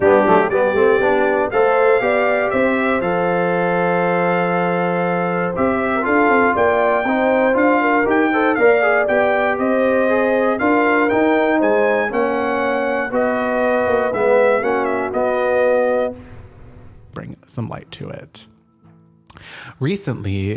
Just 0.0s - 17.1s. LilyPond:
<<
  \new Staff \with { instrumentName = "trumpet" } { \time 4/4 \tempo 4 = 119 g'4 d''2 f''4~ | f''4 e''4 f''2~ | f''2. e''4 | f''4 g''2 f''4 |
g''4 f''4 g''4 dis''4~ | dis''4 f''4 g''4 gis''4 | fis''2 dis''2 | e''4 fis''8 e''8 dis''2 | }
  \new Staff \with { instrumentName = "horn" } { \time 4/4 d'4 g'2 c''4 | d''4 c''2.~ | c''2.~ c''8. ais'16 | a'4 d''4 c''4. ais'8~ |
ais'8 c''8 d''2 c''4~ | c''4 ais'2 c''4 | cis''2 b'2~ | b'4 fis'2. | }
  \new Staff \with { instrumentName = "trombone" } { \time 4/4 b8 a8 b8 c'8 d'4 a'4 | g'2 a'2~ | a'2. g'4 | f'2 dis'4 f'4 |
g'8 a'8 ais'8 gis'8 g'2 | gis'4 f'4 dis'2 | cis'2 fis'2 | b4 cis'4 b2 | }
  \new Staff \with { instrumentName = "tuba" } { \time 4/4 g8 fis8 g8 a8 b4 a4 | b4 c'4 f2~ | f2. c'4 | d'8 c'8 ais4 c'4 d'4 |
dis'4 ais4 b4 c'4~ | c'4 d'4 dis'4 gis4 | ais2 b4. ais8 | gis4 ais4 b2 | }
>>